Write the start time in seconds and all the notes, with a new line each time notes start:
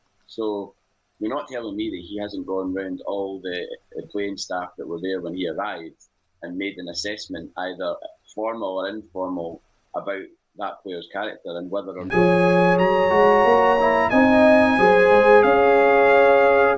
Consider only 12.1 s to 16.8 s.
12.10 F3 G#4 C#5 G#5
12.78 F#3 A#5
13.09 G#3 F#4
13.44 A#3
13.79 E4
14.09 C4 D#4 D#5 G#5
14.77 F#3 G#4 C5
15.10 G#3
15.42 C#4 C#5 F5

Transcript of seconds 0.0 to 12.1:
So you're not telling me that he hasn't gone round all the playing staff that were there when he arrived and made an assessment, either formal or informal, about that player's character and whether or mm.